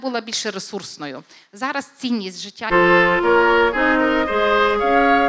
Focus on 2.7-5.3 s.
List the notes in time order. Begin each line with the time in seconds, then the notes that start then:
2.70 F3 F4 A4 C5
3.21 A#3 A#4 C#5
3.71 C4 D#4 G#4 D#5
3.99 A#4
4.26 G#3 G#4 C5
4.78 C#4 C#5 F5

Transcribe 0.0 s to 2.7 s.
була більше ресурсною. Зараз цінність життя